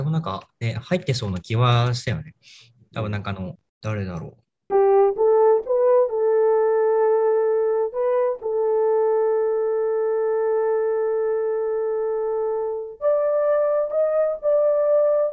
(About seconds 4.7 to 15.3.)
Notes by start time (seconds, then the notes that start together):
4.70 G4
5.16 A4
5.66 B4
6.09 A4
7.92 B4
8.41 A4
13.00 D5
13.91 D#5
14.42 D5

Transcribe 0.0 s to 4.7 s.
れもなんか、ね、入ってそうな気はしたよね。多分なんかあの、誰だろ